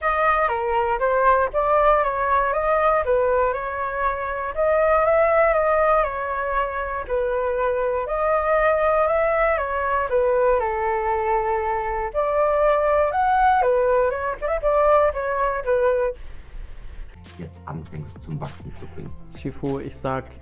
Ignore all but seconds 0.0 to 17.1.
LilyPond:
\new Staff \with { instrumentName = "flute" } { \time 4/4 \tempo 4 = 119 dis''4 ais'4 c''4 d''4 | cis''4 dis''4 b'4 cis''4~ | cis''4 dis''4 e''4 dis''4 | cis''2 b'2 |
dis''2 e''4 cis''4 | b'4 a'2. | d''2 fis''4 b'4 | cis''8 d''16 e''16 d''4 cis''4 b'4 | }